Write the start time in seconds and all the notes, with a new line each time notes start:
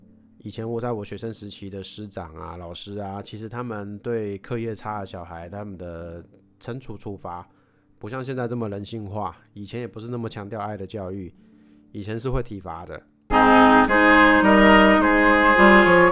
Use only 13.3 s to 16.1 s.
13.30 G#2 C4 D#4 G#4
13.87 G#3 D#4 G#4 C5
14.41 G3 A#4 D#5
14.98 G#3 G#4 C5
15.55 G3 F4
15.85 F3 C#5